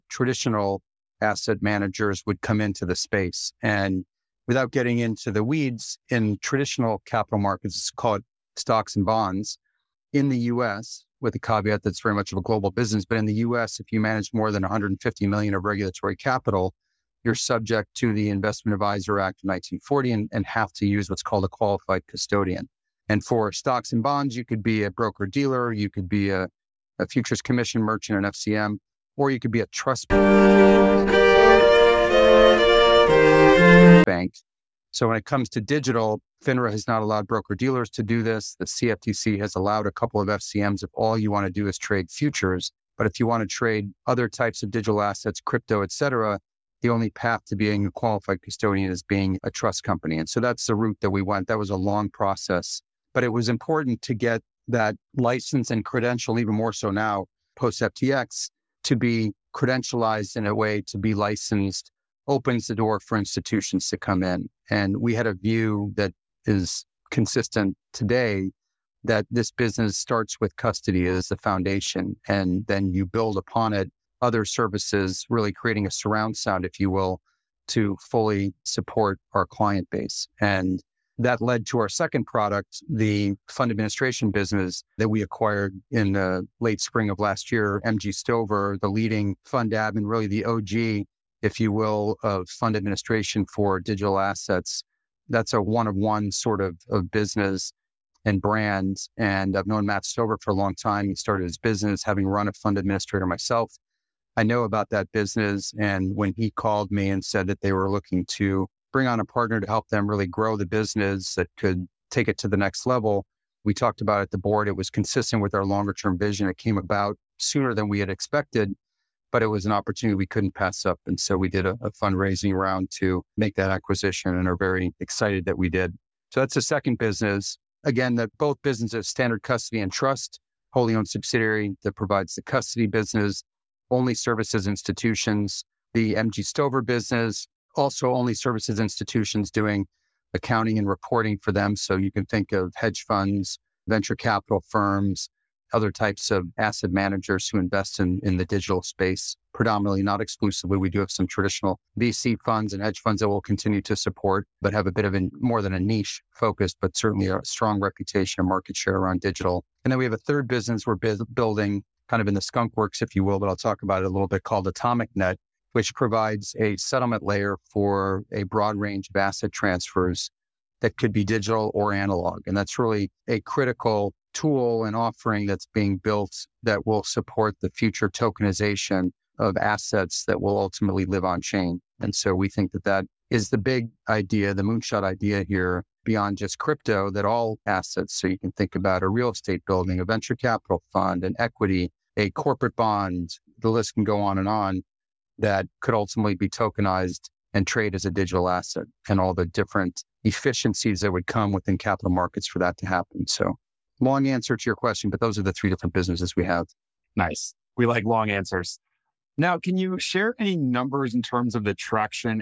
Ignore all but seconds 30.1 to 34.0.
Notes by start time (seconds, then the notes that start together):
30.10 G3 A#3 D4 G4
31.07 G4 A#4 D5
31.34 A3
31.59 A#3 F4
32.09 A3 C5 D#5
32.57 A#3 A#4 D5
33.07 D#3 G4 C5
33.56 F3 F4 A4
33.84 D#4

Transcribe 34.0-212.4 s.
bank. So when it comes to digital, FINRA has not allowed broker dealers to do this. The CFTC has allowed a couple of FCMs if all you want to do is trade futures. But if you want to trade other types of digital assets, crypto, et cetera, the only path to being a qualified custodian is being a trust company. And so that's the route that we went. That was a long process, but it was important to get that license and credential, even more so now post FTX, to be credentialized in a way to be licensed opens the door for institutions to come in. And we had a view that is consistent today that this business starts with custody as the foundation and then you build upon it other services, really creating a surround sound, if you will, to fully support our client base. And that led to our second product, the fund administration business that we acquired in the late spring of last year, MG Stover, the leading fund admin, really the OG if you will, of fund administration for digital assets. That's a one of one sort of, of business and brand. And I've known Matt Stover for a long time. He started his business having run a fund administrator myself. I know about that business. And when he called me and said that they were looking to bring on a partner to help them really grow the business that could take it to the next level, we talked about at the board. It was consistent with our longer term vision. It came about sooner than we had expected but it was an opportunity we couldn't pass up. And so we did a, a fundraising round to make that acquisition and are very excited that we did. So that's the second business. Again, that both businesses, standard custody and trust, wholly owned subsidiary that provides the custody business, only services institutions, the MG Stover business, also only services institutions doing accounting and reporting for them. So you can think of hedge funds, venture capital firms, other types of asset managers who invest in, in the digital space, predominantly, not exclusively. We do have some traditional VC funds and hedge funds that we'll continue to support, but have a bit of a more than a niche focus, but certainly a strong reputation and market share around digital. And then we have a third business we're bu- building kind of in the skunk works, if you will, but I'll talk about it a little bit called Atomic Net, which provides a settlement layer for a broad range of asset transfers that could be digital or analog. And that's really a critical tool and offering that's being built that will support the future tokenization of assets that will ultimately live on chain. And so we think that that is the big idea, the moonshot idea here beyond just crypto that all assets. So you can think about a real estate building, a venture capital fund, an equity, a corporate bond, the list can go on and on that could ultimately be tokenized and trade as a digital asset and all the different efficiencies that would come within capital markets for that to happen. So long answer to your question, but those are the three different businesses we have. Nice. We like long answers. Now, can you share any numbers in terms of the traction